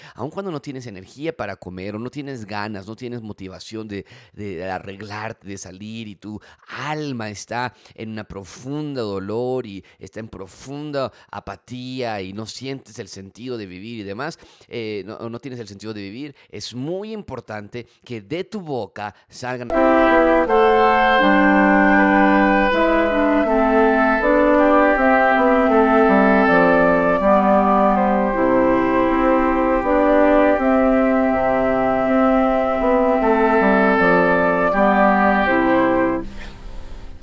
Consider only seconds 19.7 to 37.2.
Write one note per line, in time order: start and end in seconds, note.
19.70 20.08 C4
19.70 20.46 E4
19.70 20.48 G4
19.70 20.45 E5
20.08 20.45 B3
20.45 21.20 A3
20.45 21.18 A4
20.45 21.97 C5
20.45 21.21 F#5
21.18 22.71 G3
21.18 22.68 D4
21.18 22.71 G5
21.97 23.47 B4
22.71 23.44 G#3
22.71 23.08 E4
22.71 24.22 E5
23.10 23.45 D4
23.44 24.19 A3
23.44 24.20 C4
23.44 24.58 A4
24.20 24.95 B3
24.20 24.97 D4
24.20 24.97 D5
24.58 25.70 G4
24.96 25.33 C4
24.96 27.22 C4
24.96 26.47 E5
25.36 25.67 B3
25.67 26.05 A3
25.67 27.20 A4
26.08 26.45 G3
26.47 27.20 F3
26.47 27.96 D5
27.20 28.32 G3
27.20 28.33 B3
27.20 33.20 G4
27.96 29.83 C5
28.33 29.08 C3
28.33 29.82 E4
29.08 29.82 C4
29.82 30.57 B3
29.82 30.58 D4
29.82 30.59 D5
30.58 31.32 C4
30.58 34.71 C4
30.58 33.97 E5
31.32 32.06 C3
32.06 32.80 C4
32.80 33.17 B3
33.21 33.59 A3
33.21 34.71 A4
33.60 33.97 G3
33.97 34.73 F3
33.97 35.46 D5
34.72 35.46 G3
34.72 35.47 B3
34.72 36.22 G4
35.46 36.21 C3
35.46 36.22 E4
35.46 36.21 C5